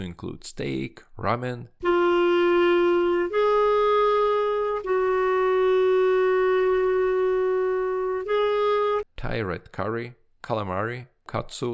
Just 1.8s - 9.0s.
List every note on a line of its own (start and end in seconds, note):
1.82 3.30 F4
3.30 4.82 G#4
4.83 8.25 F#4
8.25 9.01 G#4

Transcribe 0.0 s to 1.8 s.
include steak, ramen,